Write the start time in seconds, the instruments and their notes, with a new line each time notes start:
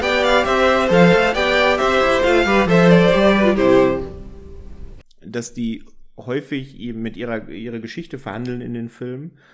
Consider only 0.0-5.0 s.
0.00 cello B3, viola G4, violin D5 G5
0.24 violin F5
0.44 cello C4, violin C5 E5
0.88 cello F3, viola A4, violin F5
1.13 cello A3
1.34 cello B3, viola G4, violin D5 G5
1.77 cello C4, violin C5 E5
2.00 cello E4
2.23 cello A3, viola F4, violin F5
2.45 cello G3, viola G4, violin B4
2.65 cello F3, viola A4, violin C5 E5
2.89 violin D5
3.11 cello G3, viola G4
3.36 violin B4
3.44 viola F4
3.55 cello C3, viola E4, violin G4 C5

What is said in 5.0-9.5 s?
dass die häufig eben mit ihrer ihre Geschichte verhandeln in den Filmen.